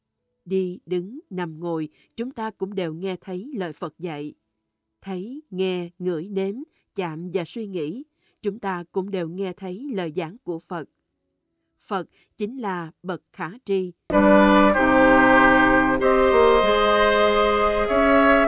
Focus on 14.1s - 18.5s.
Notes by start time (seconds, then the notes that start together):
14.10 G3 D4 B4 D5
14.72 C3 D#4 G4 C5
15.98 C4 G4 C5 D#5
16.31 A#3
16.62 G#3 G#4
17.87 C#4 C#5 E5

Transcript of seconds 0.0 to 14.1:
Đi, đứng, nằm ngồi, chúng ta cũng đều nghe thấy lời Phật dạy. Thấy, nghe, ngửi, nếm, chạm và suy nghĩ, chúng ta cũng đều nghe thấy lời giảng của Phật. Phật chính là bậc khả tri,